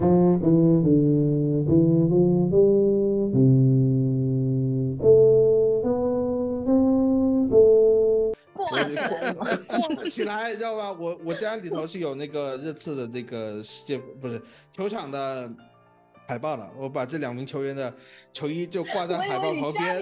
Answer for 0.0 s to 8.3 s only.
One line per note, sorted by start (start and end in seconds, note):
0.00 0.39 F3
0.42 0.83 E3
0.83 1.66 D3
1.68 2.10 E3
2.10 2.51 F3
2.51 3.33 G3
3.33 4.99 C3
5.02 5.83 A3
5.83 6.66 B3
6.66 7.49 C4
7.50 8.34 A3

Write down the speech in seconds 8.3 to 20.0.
挂起来，挂起来，知道吧？我我家里头是有那个热刺的那个世界不是球场的。海报了，我把这两名球员的球衣就挂在海报旁边。